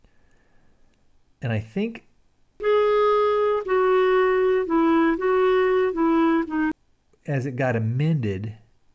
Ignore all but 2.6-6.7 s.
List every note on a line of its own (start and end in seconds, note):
2.60 3.63 G#4
3.65 4.66 F#4
4.66 5.17 E4
5.17 5.92 F#4
5.92 6.44 E4
6.47 6.72 D#4